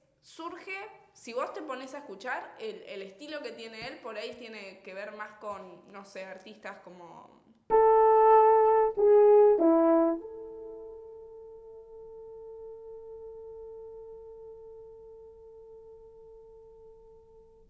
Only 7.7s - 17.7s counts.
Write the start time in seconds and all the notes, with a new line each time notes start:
7.70 A4
8.97 G#4
9.59 E4
10.21 A4